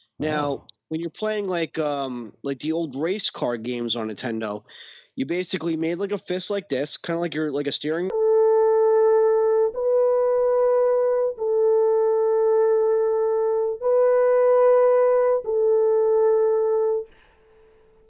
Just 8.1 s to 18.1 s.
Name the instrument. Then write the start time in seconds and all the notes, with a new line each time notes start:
horn
8.10 A4
9.74 B4
11.37 A4
13.80 B4
15.44 A4